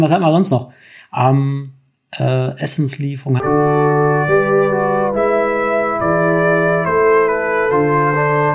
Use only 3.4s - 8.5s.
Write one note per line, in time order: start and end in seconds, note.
3.40 4.27 D3
3.40 4.28 F#4
3.40 4.26 A4
3.40 5.13 D5
4.27 5.13 G3
4.27 4.71 G4
4.27 5.99 B4
4.71 5.13 F#4
5.13 5.99 G#3
5.13 7.70 E4
5.13 6.00 E5
6.00 6.85 E3
6.00 6.85 G#4
6.00 6.85 D5
6.85 7.70 A3
6.85 8.54 A4
6.85 7.27 C5
7.27 7.70 B4
7.70 8.54 D3
7.70 8.13 F4
7.70 8.54 C5
8.14 8.54 D4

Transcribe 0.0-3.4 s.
was hatten wir sonst noch? Ähm, äh, Essenslieferung